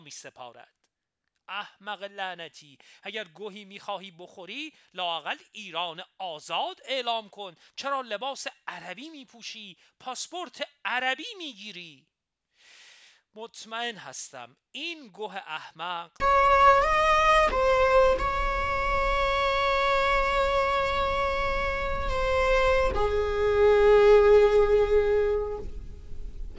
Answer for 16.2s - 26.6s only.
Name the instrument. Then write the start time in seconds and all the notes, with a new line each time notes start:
viola
16.20 C#5
16.82 D#5
17.51 C5
18.18 C#5
22.09 C5
22.94 G#4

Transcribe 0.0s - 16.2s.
می سپارد احمق لعنتی. اگر گوهی می‌خواهی بخوری لاقل ایران آزاد اعلام کن. چرا لباس عربی میپوشی؟ پاسپورت عربی می‌گیری. مطمئن هستم این گوه احمق